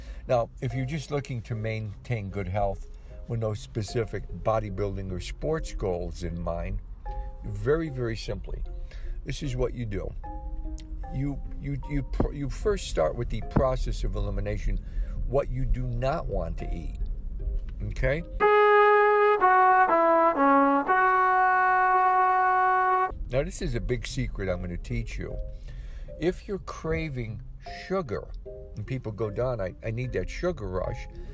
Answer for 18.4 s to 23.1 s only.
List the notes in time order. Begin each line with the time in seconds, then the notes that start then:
18.40 G#4
19.41 F#4
19.88 E4
20.35 C#4
20.87 F#4